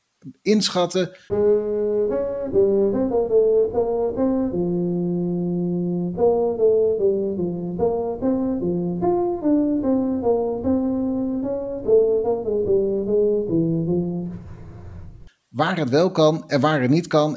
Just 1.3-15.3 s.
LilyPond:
\new Staff \with { instrumentName = "tuba" } { \time 4/4 \tempo 4 = 148 gis2 cis'4 g4 | c'8 ais8 a4 ais4 c'4 | f1 | ais4 a4 g4 f4 |
ais4 c'4 f4 f'4 | d'4 c'4 ais4 c'4~ | c'4 cis'4 a4 ais8 gis8 | g4 gis4 e4 f4 | }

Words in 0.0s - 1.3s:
inschatten